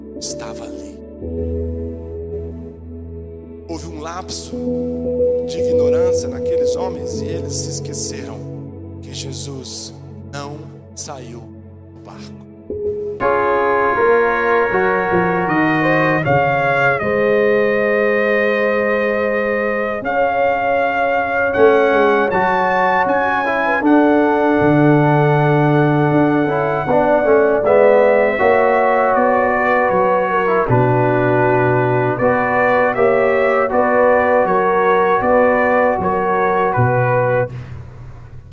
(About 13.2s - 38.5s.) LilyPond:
<<
  \new Staff \with { instrumentName = "trumpet" } { \time 4/4 \tempo 4 = 79 cis''2. dis''4 | f''4 dis''2.~ | dis''4 f''2 fis''4 | a''4 gis''4 fis''2~ |
fis''2. e''4~ | e''4 d''4 cis''4 b'4~ | b'4 d''4 e''4 d''4 | cis''4 d''4 cis''4 b'4 | }
  \new Staff \with { instrumentName = "horn" } { \time 4/4 gis'4 ais'2~ ais'8 c''8 | cis''4 c''2.~ | c''4 cis''2.~ | cis''4.~ cis''16 b'16 a'2~ |
a'2 d''2 | cis''4. b'4 ais'8 fis'4~ | fis'4 b'4 cis''4 b'4 | ais'4 b'4 ais'4 b'4 | }
  \new Staff \with { instrumentName = "trombone" } { \time 4/4 f'2 fis'2 | gis'1~ | gis'2. cis'4 | fis'4. e'8 d'2~ |
d'4. e'8 d'8 cis'8 b4 | fis'2~ fis'8. e'16 d'4~ | d'4 fis'4 g'4 fis'4~ | fis'1 | }
  \new Staff \with { instrumentName = "tuba" } { \time 4/4 cis'4 ais4 fis8 f8 dis4 | cis4 gis2.~ | gis4 cis'2 a8 gis8 | fis4 cis'4 d'4 d4~ |
d4 d'8 cis'8 b8 a8 gis4 | ais4 b4 fis4 b,4~ | b,4 b4 ais4 b4 | fis4 b4 fis4 b,4 | }
>>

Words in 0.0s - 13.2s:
estava ali. Houve um lapso de ignorância naqueles homens e eles se esqueceram que Jesus não saiu do barco.